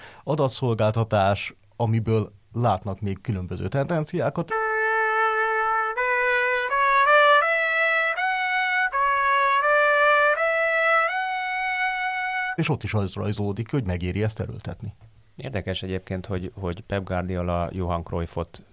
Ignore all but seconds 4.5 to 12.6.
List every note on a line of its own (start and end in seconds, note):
4.50 5.96 A4
5.96 6.69 B4
6.69 7.06 C#5
7.06 7.41 D5
7.41 8.14 E5
8.16 8.89 F#5
8.92 9.62 C#5
9.62 10.35 D5
10.36 11.08 E5
11.08 12.54 F#5